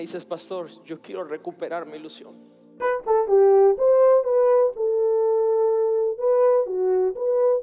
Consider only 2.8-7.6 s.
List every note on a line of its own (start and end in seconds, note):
2.80 3.04 B4
3.06 3.28 A4
3.28 3.76 G4
3.78 4.24 C5
4.24 4.72 B4
4.76 6.18 A4
6.18 6.66 B4
6.66 7.14 F#4
7.15 7.62 B4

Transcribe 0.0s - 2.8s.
dices, pastor, yo quiero recuperar mi ilusión,